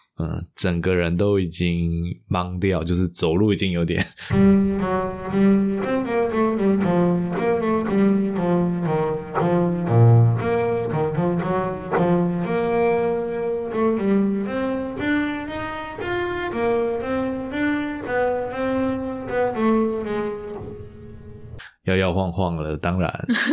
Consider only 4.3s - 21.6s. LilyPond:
\new Staff \with { instrumentName = "double bass" } { \time 4/4 \tempo 4 = 118 g4 fis4 g4 c'8 ais8 | a8 g8 f4 ais8 a8 g4 | f4 dis4 f4 ais,4 | ais4 dis8 f8 fis4 f4 |
ais2~ ais8 a8 g4 | c'4 d'4 dis'4 f'4 | ais4 c'4 d'4 b4 | c'4. b8 a4 gis4 | }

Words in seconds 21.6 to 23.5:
摇摇晃晃了。当然，